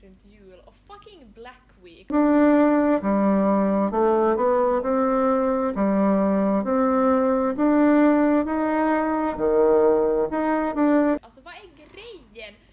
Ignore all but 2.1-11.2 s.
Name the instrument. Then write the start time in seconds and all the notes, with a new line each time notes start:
bassoon
2.10 D4
3.01 G3
3.91 A3
4.36 B3
4.82 C4
5.75 G3
6.63 C4
7.56 D4
8.45 D#4
9.37 D#3
10.30 D#4
10.74 D4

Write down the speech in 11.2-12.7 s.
Alltså vad är grejen?